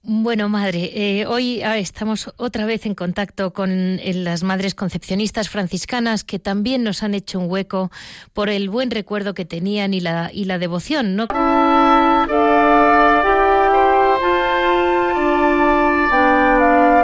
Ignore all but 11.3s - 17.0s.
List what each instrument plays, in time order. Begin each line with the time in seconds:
11.30 bassoon C#4, clarinet E4, oboe E5, flute A5
12.27 bassoon D4, clarinet A4, oboe D5, flute F5
13.22 bassoon E4, clarinet G4, flute G5
13.72 oboe C5
14.20 clarinet F4, bassoon F4, flute A5
15.14 bassoon D4, oboe D5
16.09 bassoon B3, clarinet D4, flute G5
16.59 flute F5